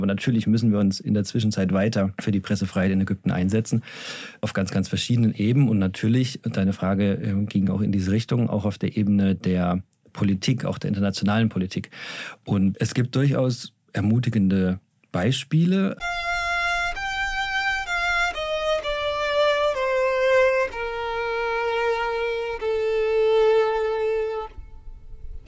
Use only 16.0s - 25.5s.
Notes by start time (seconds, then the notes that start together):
16.00 F5
16.95 G5
17.86 F5
18.34 D#5
18.83 D5
19.74 C5
20.71 A#4
22.59 A4